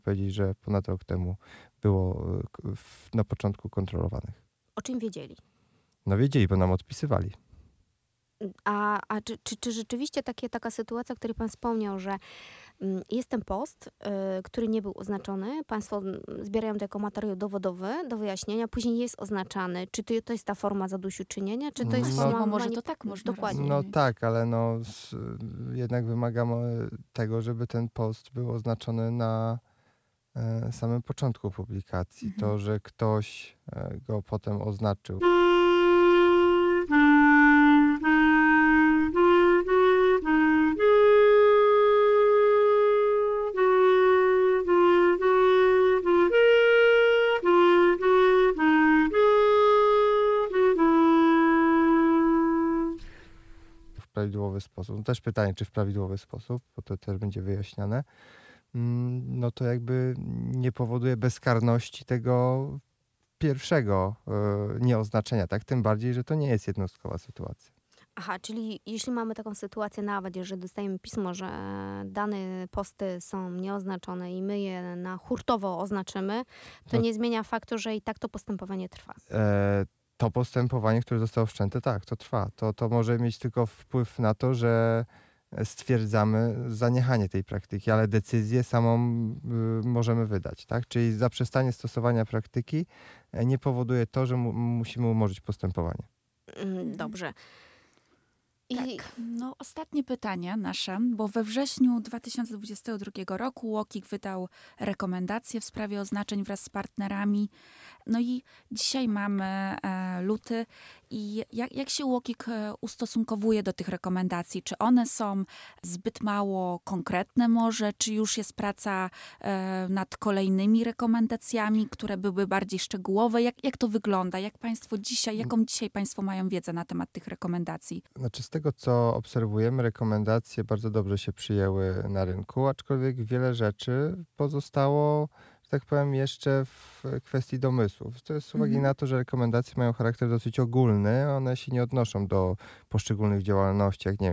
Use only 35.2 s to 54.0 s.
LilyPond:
\new Staff \with { instrumentName = "clarinet" } { \time 4/4 \tempo 4 = 108 f'2. d'4~ | d'4 dis'2 f'4 | fis'4 dis'4 gis'2~ | gis'2. fis'4~ |
fis'4 f'4 fis'4. f'8 | ais'2 f'4 fis'4 | dis'4 gis'2~ gis'8 fis'8 | e'1 | }